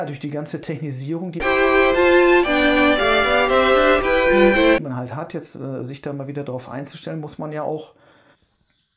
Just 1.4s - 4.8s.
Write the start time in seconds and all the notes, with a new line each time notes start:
1.40 E4 G4 C5 G5
1.94 F4 A5
2.42 B3 D4 D5 G5
2.97 A3 G4 F5
3.23 B3
3.48 C4 C5 E5
3.74 D4
4.01 E4 B4 G5
4.27 G3 F4
4.54 A3 E4 C5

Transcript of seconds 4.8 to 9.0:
man halt hat, jetzt äh, sich da mal wieder drauf einzustellen, muss man ja auch